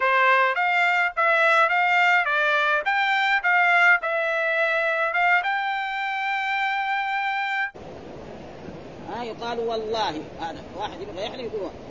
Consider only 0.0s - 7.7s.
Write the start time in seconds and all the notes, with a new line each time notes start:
0.00 C5
0.55 F5
1.16 E5
1.69 F5
2.25 D5
2.85 G5
3.43 F5
4.02 E5
5.13 F5
5.43 G5